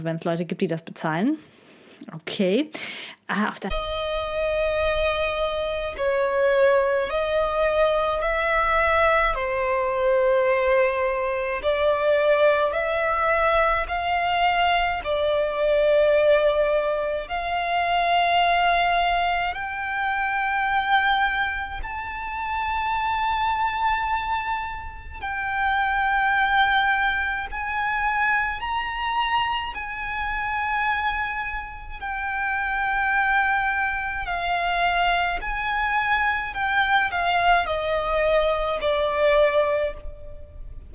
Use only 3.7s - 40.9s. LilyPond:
\new Staff \with { instrumentName = "violin" } { \time 4/4 \tempo 4 = 53 dis''2 cis''4 dis''4 | e''4 c''2 d''4 | e''4 f''4 d''2 | f''2 g''2 |
a''2. g''4~ | g''4 gis''4 ais''4 gis''4~ | gis''4 g''2 f''4 | gis''4 g''8 f''8 dis''4 d''4 | }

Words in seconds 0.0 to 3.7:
wenn es Leute gibt, die das bezahlen, okay. Aber auf der